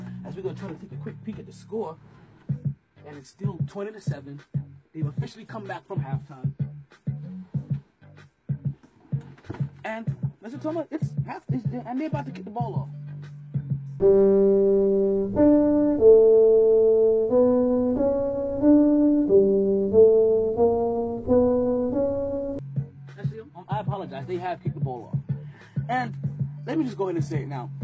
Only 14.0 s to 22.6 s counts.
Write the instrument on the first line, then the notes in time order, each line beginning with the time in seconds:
tuba
14.00 G3
15.35 D4
15.98 A3
17.29 B3
17.96 C#4
18.61 D4
19.27 G3
19.91 A3
20.56 A#3
21.27 B3
21.92 C#4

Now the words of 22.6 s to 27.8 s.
I apologize. They have kicked the ball off, and let me just go ahead and say it now.